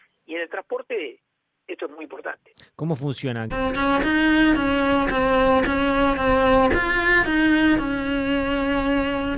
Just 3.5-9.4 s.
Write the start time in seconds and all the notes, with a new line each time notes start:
3.50 C4
3.75 C#4
4.03 D#4
4.55 C#4
5.10 C4
5.66 C#4
6.16 C4
6.74 F4
7.25 D#4
7.78 C#4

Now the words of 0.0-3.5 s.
y en el transporte esto es muy importante. ¿Cómo funciona?